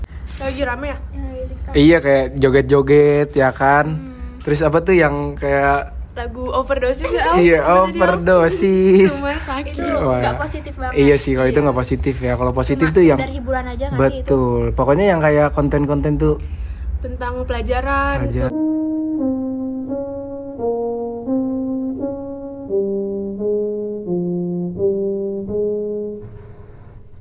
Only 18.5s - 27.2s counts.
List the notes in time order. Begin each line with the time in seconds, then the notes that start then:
18.50 D#4
19.18 C4
19.88 C#4
20.58 A#3
21.26 C4
21.99 C#4
22.68 G3
23.38 G#3
24.05 F3
24.77 G3
25.47 G#3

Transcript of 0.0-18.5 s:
Lagi rame ya? Iya kayak joget-joget ya kan. Hmm. Terus apa tuh yang kayak Lagu overdosis ya? Iya overdosis. Rumah sakit. Itu Wah. nggak positif banget. Iya sih kalau itu nggak positif ya. Kalau positif Cuma tuh yang hiburan aja nggak sih itu? betul. Pokoknya yang kayak konten-konten tuh Tentang pelajaran, Pelajaran.